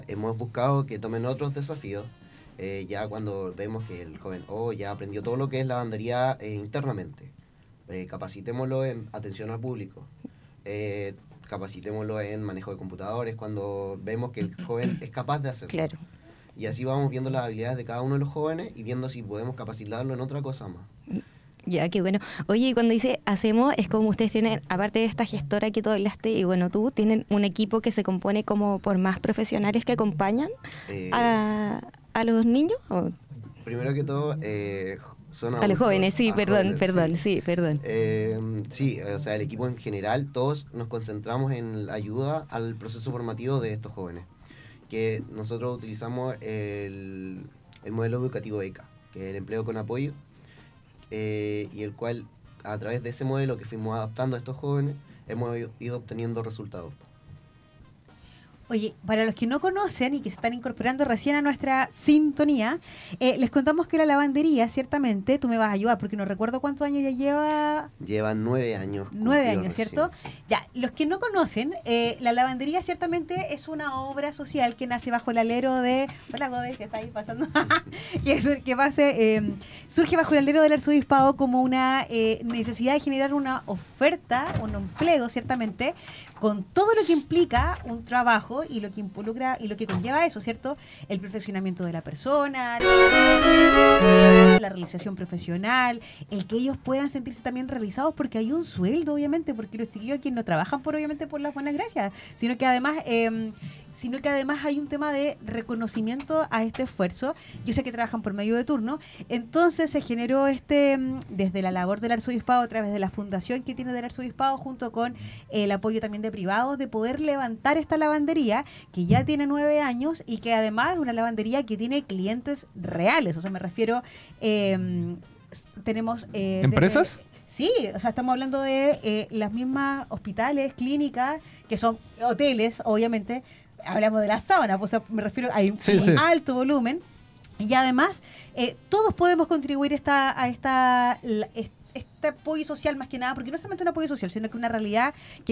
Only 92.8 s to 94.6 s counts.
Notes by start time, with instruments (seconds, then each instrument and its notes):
92.80 cello A#3, viola F#4, violin C#5 F#5
93.10 cello C4, viola D#4, violin D#5
93.39 cello C#4, viola E4, violin E5
93.71 viola G#4, violin C#5
93.99 cello F#3, viola A4, violin D#5
94.32 violin E5
94.44 violin F#5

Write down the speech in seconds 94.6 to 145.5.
la realización profesional, el que ellos puedan sentirse también realizados porque hay un sueldo, obviamente, porque los chiquillos aquí no trabajan por obviamente por las buenas gracias, sino que además, eh, sino que además hay un tema de reconocimiento a este esfuerzo. Yo sé que trabajan por medio de turno, entonces se generó este mm, desde la labor del arzobispado a través de la fundación que tiene del arzobispado junto con el apoyo también de privados de poder levantar esta lavandería que ya tiene nueve años y que además es una lavandería que tiene clientes reales. O sea, me refiero, eh, tenemos... eh, ¿Empresas? desde- Sí, o sea, estamos hablando de eh, las mismas hospitales, clínicas, que son hoteles, obviamente. Hablamos de la sábana, pues, o sea, me refiero a un Sí, un sí. alto volumen. Y además, eh, todos podemos contribuir esta, a esta, la- est- este apoyo social más que nada, porque no solamente un apoyo social, sino que una realidad que